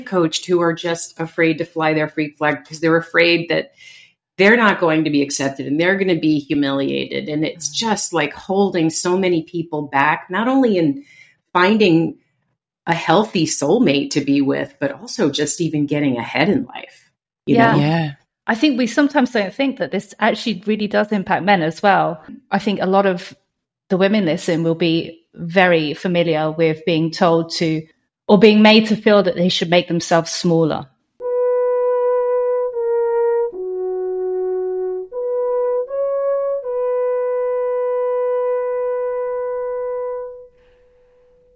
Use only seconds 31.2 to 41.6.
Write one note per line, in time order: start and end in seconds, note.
31.20 32.73 B4
32.73 33.51 A#4
33.52 35.08 F#4
35.11 35.87 B4
35.87 36.63 C#5
36.63 40.53 B4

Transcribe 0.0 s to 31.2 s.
coached who are just afraid to fly their freak flag because they're afraid that they're not going to be accepted and they're going to be humiliated. And it's just like holding so many people back, not only in finding a healthy soulmate to be with, but also just even getting ahead in life. yeah. Know? Yeah. I think we sometimes don't think that this actually really does impact men as well. I think a lot of the women listen will be very familiar with being told to or being made to feel that they should make themselves smaller